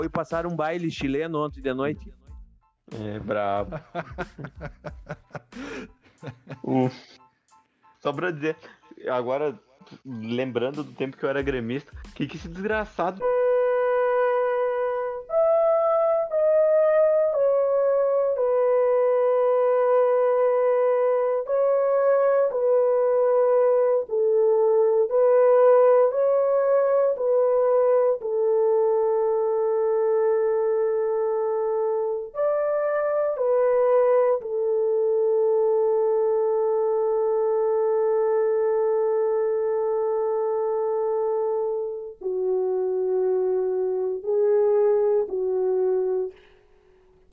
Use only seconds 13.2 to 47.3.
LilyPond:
\new Staff \with { instrumentName = "horn" } { \time 4/4 \tempo 4 = 58 b'2 e''4 dis''4 | cis''4 b'2. | cis''4 b'4. a'4 b'8~ | b'8 cis''4 b'4 a'4.~ |
a'2~ a'8 d''4 b'8~ | b'8 a'2.~ a'8~ | a'1 | fis'2 gis'4 fis'4 | }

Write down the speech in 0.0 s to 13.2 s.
e passaram um baile chileno ontem de noite. É, brabo. O- Só pra dizer, agora, lembrando do tempo que eu era gremista, o que, que esse desgraçado